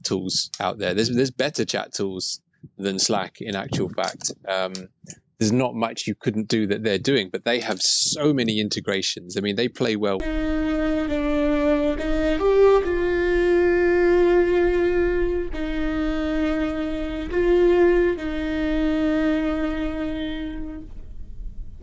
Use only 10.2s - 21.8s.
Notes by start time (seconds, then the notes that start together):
10.20 D#4
11.08 D4
11.98 D#4
12.39 G4
12.84 F4
15.53 D#4
17.30 F4
18.17 D#4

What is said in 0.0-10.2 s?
tools out there. There's there's better chat tools than Slack in actual fact. Um, there's not much you couldn't do that they're doing, but they have so many integrations. I mean, they play well